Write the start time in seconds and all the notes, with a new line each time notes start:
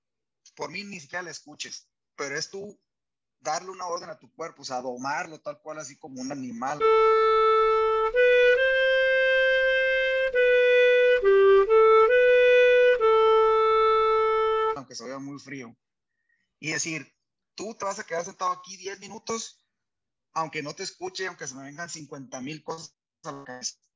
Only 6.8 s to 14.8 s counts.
6.80 A4
8.13 B4
8.56 C5
10.33 B4
11.22 G4
11.66 A4
12.08 B4
12.99 A4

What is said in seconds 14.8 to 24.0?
aunque se vea muy frío y decir, tú te vas a quedar sentado aquí 10 minutos, aunque no te escuche, aunque se me vengan 50 mil cosas a la cabeza.